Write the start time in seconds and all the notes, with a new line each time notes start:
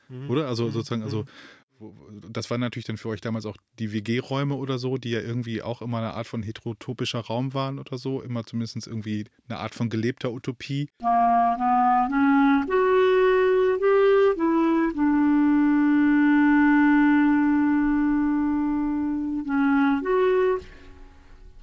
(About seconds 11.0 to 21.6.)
11.00 A#3
11.56 B3
12.07 C#4
12.67 F#4
13.78 G4
14.35 E4
14.93 D4
19.45 C#4
20.01 F#4